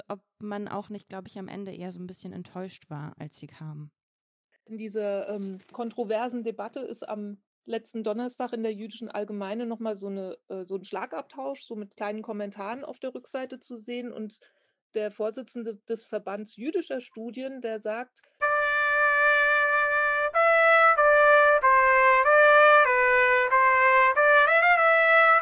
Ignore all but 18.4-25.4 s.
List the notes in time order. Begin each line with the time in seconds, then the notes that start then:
18.41 D5
20.33 E5
20.96 D5
21.62 C5
22.24 D5
22.85 B4
23.50 C5
24.15 D5
24.47 E5
24.62 F5
24.77 E5